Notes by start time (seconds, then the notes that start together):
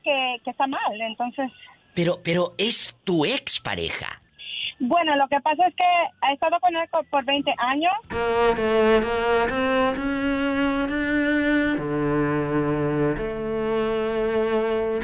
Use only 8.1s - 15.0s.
8.11 A#3
8.56 A3
9.02 A#3
9.49 C4
9.96 C#4
10.88 D4
11.78 D3
13.17 A3